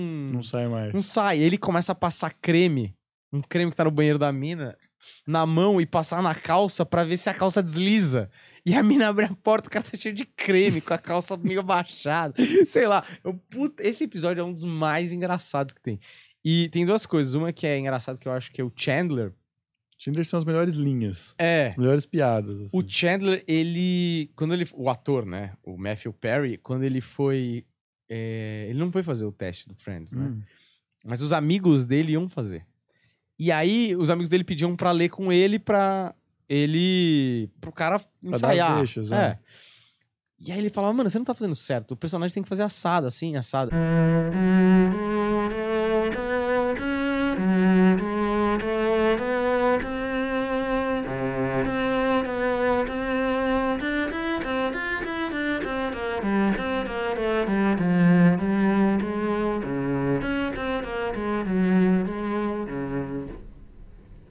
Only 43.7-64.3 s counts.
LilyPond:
\new Staff \with { instrumentName = "cello" } { \time 4/4 \tempo 4 = 98 e4 fis4 gis4 a4 | b4 cis'4 fis4 gis4 | a4 b4 c'2 | c4 c'4 b4 c'4~ |
c'8 d'8 e'8 c'8 f'8 e'8 d'8 c'8 | ais8 g8 c'8 ais8 a8 g8 f4 | g4 gis4 cis4 cis'8 c'8 | ais8 gis8 fis4 gis4 cis4 | }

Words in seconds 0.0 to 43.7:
Não sai mais. não sai. Ele começa a passar creme, um creme que tá no banheiro da mina, na mão e passar na calça pra ver se a calça desliza. E a mina abre a porta, o cara tá cheio de creme, com a calça meio abaixada. Sei lá. Eu, puta, esse episódio é um dos mais engraçados que tem. E tem duas coisas. Uma que é engraçado, que eu acho que é o Chandler. Tinder são as melhores linhas. É. As melhores piadas. assim. O Chandler, ele. Quando ele. O ator, né? O Matthew Perry, quando ele foi. é, ele não foi fazer o teste do Friends, né? Hum. Mas os amigos dele iam fazer. E aí, os amigos dele pediam pra ler com ele pra ele. pro cara dar as ensaiar. deixas, é. é. E aí ele falava, mano, você não tá fazendo certo. O personagem tem que fazer assado, assim, assado.